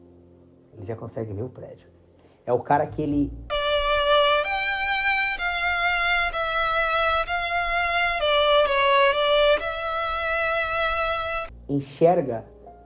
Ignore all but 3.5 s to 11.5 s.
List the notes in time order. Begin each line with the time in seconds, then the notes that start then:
3.50 D5
4.44 G5
5.37 F5
6.32 E5
7.26 F5
8.20 D5
8.66 C#5
9.12 D5
9.59 E5